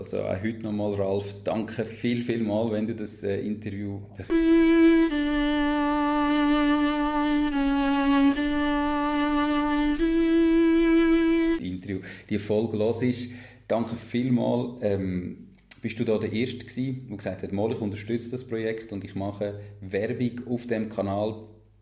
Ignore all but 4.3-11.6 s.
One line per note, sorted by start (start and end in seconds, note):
4.30 5.10 E4
5.10 7.52 D4
7.52 8.33 C#4
8.35 9.98 D4
9.98 11.59 E4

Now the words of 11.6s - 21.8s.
Interview, die Folge hörst. Danke viel mal. Ähm, bist du da der Erste gewesen, der gesagt hat, mal, ich unterstütze das Projekt und ich mache Werbung auf dem Kanal